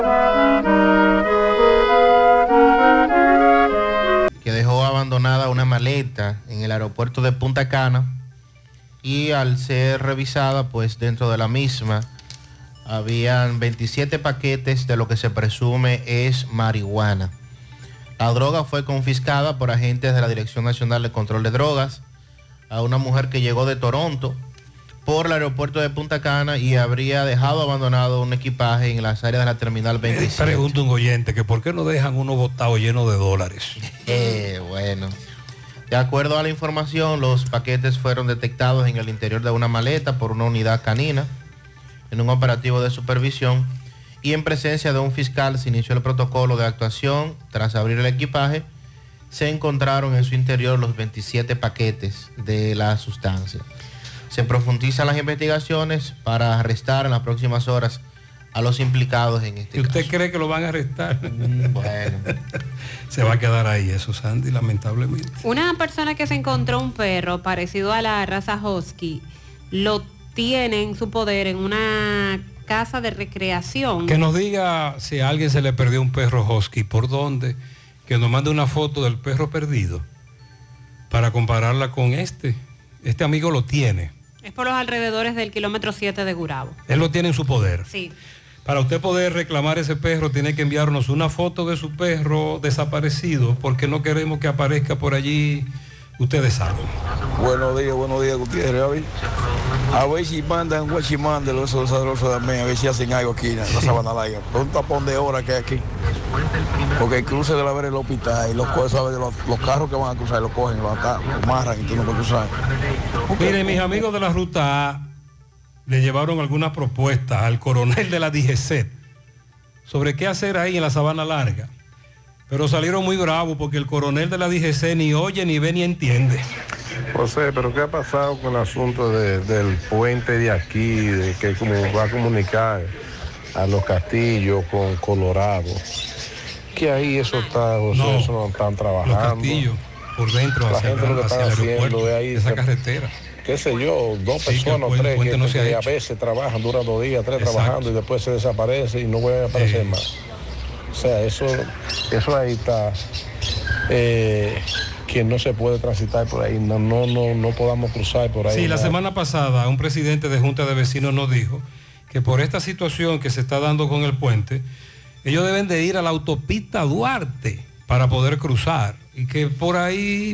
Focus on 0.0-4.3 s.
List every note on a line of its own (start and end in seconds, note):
0.00 0.64 G#3
0.00 0.32 B3
0.00 0.62 B4
0.00 0.61 E5
0.32 0.62 C#4
0.62 1.24 G3
0.62 1.23 D#4
0.62 1.23 A#4
0.62 1.84 D#5
1.23 1.55 G#3
1.23 2.46 G#4
1.23 2.46 B4
1.55 1.86 A#3
1.86 2.47 B3
1.86 2.45 F5
2.45 2.76 A#3
2.45 2.77 C#4
2.45 3.07 A#4
2.45 3.06 F#5
2.76 3.07 C4
2.76 3.09 D#4
3.07 3.70 C#4
3.07 3.24 F4
3.07 3.38 G#4
3.07 3.68 F5
3.24 3.35 F#4
3.35 3.96 G#4
3.35 3.68 C#5
3.68 4.28 G#3
3.68 4.28 C5
3.68 4.28 D#5
4.02 4.28 F#4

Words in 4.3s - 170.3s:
que dejó abandonada una maleta en el aeropuerto de Punta Cana y al ser revisada, pues dentro de la misma habían 27 paquetes de lo que se presume es marihuana. La droga fue confiscada por agentes de la Dirección Nacional de Control de Drogas a una mujer que llegó de Toronto por el aeropuerto de Punta Cana y habría dejado abandonado un equipaje en las áreas de la terminal 27. Pregunta un oyente que por qué no dejan uno botado lleno de dólares. Eh, bueno. De acuerdo a la información, los paquetes fueron detectados en el interior de una maleta por una unidad canina en un operativo de supervisión y en presencia de un fiscal se inició el protocolo de actuación. Tras abrir el equipaje, se encontraron en su interior los 27 paquetes de la sustancia. Se profundizan las investigaciones para arrestar en las próximas horas a los implicados en este ¿Y usted cree que lo van a arrestar? Mm, bueno. Se va a quedar ahí eso, Sandy, lamentablemente. Una persona que se encontró un perro parecido a la raza husky, lo tiene en su poder en una casa de recreación. Que nos diga si a alguien se le perdió un perro husky, por dónde, que nos mande una foto del perro perdido para compararla con este. Este amigo lo tiene. Es por los alrededores del kilómetro 7 de Gurabo. Él lo tiene en su poder. Sí. Para usted poder reclamar ese perro, tiene que enviarnos una foto de su perro desaparecido, porque no queremos que aparezca por allí. Ustedes saben. Buenos días, buenos días, Gutiérrez. A ver, a ver si mandan los sabrosos también, a ver si hacen algo aquí en la Sabana Larga. Un tapón de hora que hay aquí. Porque el cruce de la ver el hospital y los, los, los carros que van a cruzar los cogen, los amarran y tú no puedes cruzar. Miren, mis amigos de la ruta A le llevaron algunas propuestas al coronel de la DGC sobre qué hacer ahí en la Sabana Larga. Pero salieron muy bravos porque el coronel de la DGC ni oye, ni ve, ni entiende. José, pero ¿qué ha pasado con el asunto de- del puente de aquí, de que como va a comunicar a los castillos con Colorado? Que ahí eso está, José, No, eso no están trabajando. Los castillos por dentro La hacia, gente lo que está haciendo es ahí, esa se- carretera. qué sé yo, dos Sí, personas, puente- tres, que, no a veces trabajan, duran dos días, tres Exacto. trabajando y después se desaparece y no vuelven a aparecer más. O sea, eso, eso ahí está, eh, que no se puede transitar por ahí, no, no, no, no podamos cruzar por ahí. Sí, la nada. semana pasada un presidente de Junta de Vecinos nos dijo que por esta situación que se está dando con el puente, ellos deben de ir a la autopista Duarte para poder cruzar y que por ahí